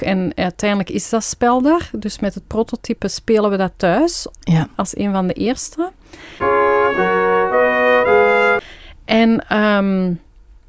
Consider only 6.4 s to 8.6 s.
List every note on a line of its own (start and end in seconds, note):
6.40 6.95 C#4
6.40 6.92 F4
6.40 6.95 G#4
6.40 7.50 C#5
6.95 7.50 F#3
6.95 8.06 F#4
6.95 7.50 A#4
7.50 8.05 B3
7.50 8.59 B4
7.50 8.04 D#5
8.04 8.59 G#3
8.04 8.59 G#4
8.04 8.59 F5